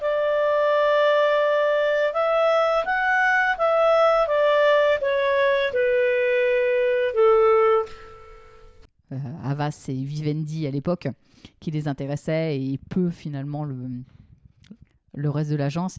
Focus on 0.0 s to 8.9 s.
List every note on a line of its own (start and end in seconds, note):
0.00 2.13 D5
2.13 2.84 E5
2.85 3.56 F#5
3.57 4.27 E5
4.27 4.98 D5
5.01 5.72 C#5
5.72 7.14 B4
7.14 7.85 A4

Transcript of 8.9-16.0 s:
Euh, Avas et Vivendi à l'époque qui les intéressaient et peu finalement le, le reste de l'agence.